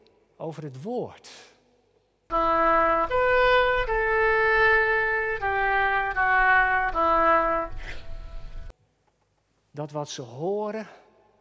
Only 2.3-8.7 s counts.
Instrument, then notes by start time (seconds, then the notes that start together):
oboe
2.30 E4
3.10 B4
3.87 A4
5.40 G4
6.15 F#4
6.93 E4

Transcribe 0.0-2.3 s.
Over het woord.